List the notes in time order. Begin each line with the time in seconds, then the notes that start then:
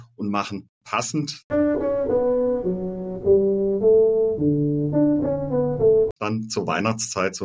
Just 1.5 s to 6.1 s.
1.50 D4
1.79 C#4
2.08 B3
2.63 F#3
3.25 G3
3.80 A3
4.37 D3
4.92 D4
5.21 C#4
5.50 B3
5.79 A3